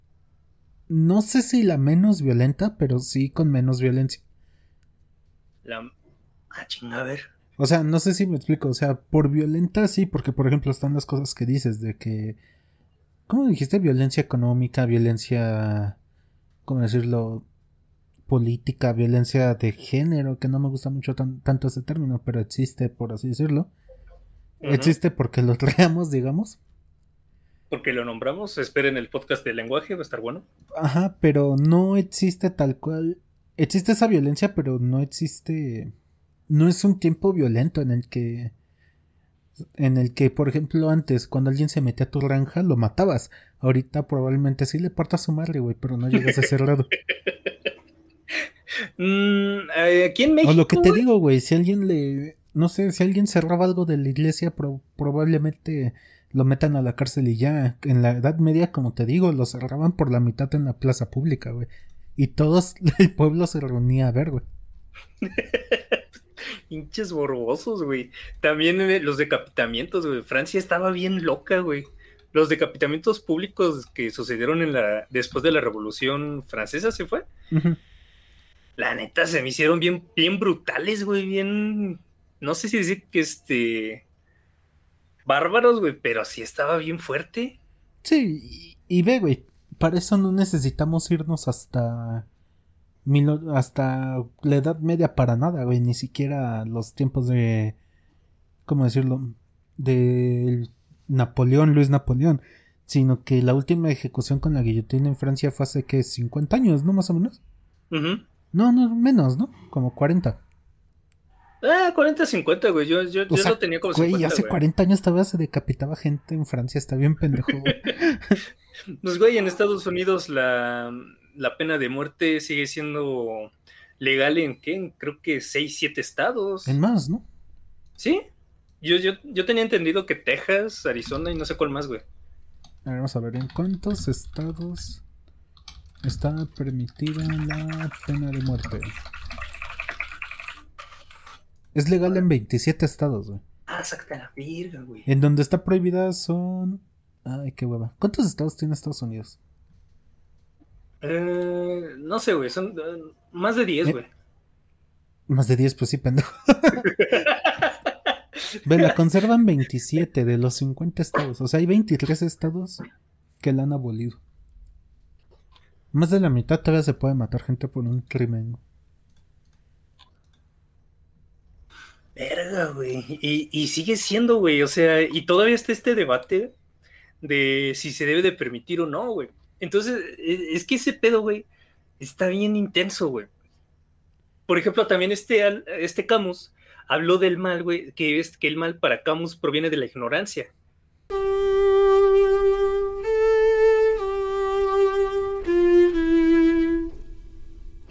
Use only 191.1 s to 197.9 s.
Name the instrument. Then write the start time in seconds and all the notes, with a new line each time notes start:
viola
191.10 G4
193.04 A4
193.97 G4
195.45 F4
195.93 E4